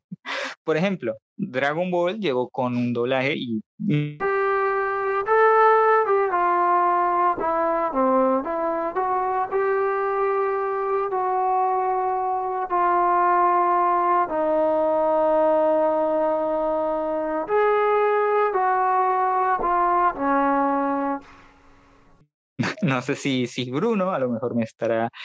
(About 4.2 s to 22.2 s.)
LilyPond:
\new Staff \with { instrumentName = "trombone" } { \time 4/4 \tempo 4 = 113 g'2 a'4. g'8 | f'2 e'4 c'4 | e'4 fis'4 g'2~ | g'4 fis'2. |
f'2. dis'4~ | dis'1~ | dis'4 gis'2 fis'4~ | fis'4 f'4 cis'2 | }